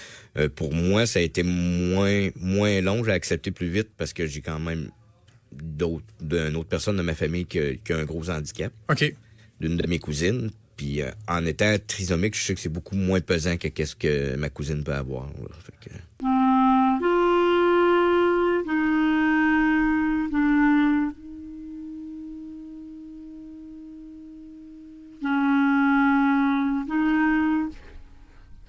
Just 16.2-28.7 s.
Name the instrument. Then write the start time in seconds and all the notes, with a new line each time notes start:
clarinet
16.20 C4
17.00 F4
18.64 D#4
20.29 D4
21.11 D#4
25.21 C#4
26.86 D#4